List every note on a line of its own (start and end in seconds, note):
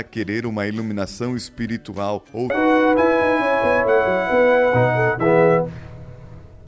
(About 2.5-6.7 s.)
2.50 2.97 D#4
2.50 2.96 F#4
2.50 3.40 B4
2.50 2.94 F#5
2.96 4.72 E4
2.96 3.20 E4
2.96 3.85 G#5
3.20 3.39 D#4
3.39 3.61 C#4
3.39 4.27 C#5
3.62 3.84 B3
3.84 4.05 A3
3.84 5.19 F#5
4.05 4.27 F#3
4.27 4.73 B3
4.27 4.93 B4
4.73 5.17 B2
4.73 5.17 D#4
4.95 5.17 A4
5.17 5.61 E3
5.17 5.67 B3
5.17 5.63 G#4
5.17 5.63 E5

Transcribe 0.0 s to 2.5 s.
a querer uma iluminação espiritual ou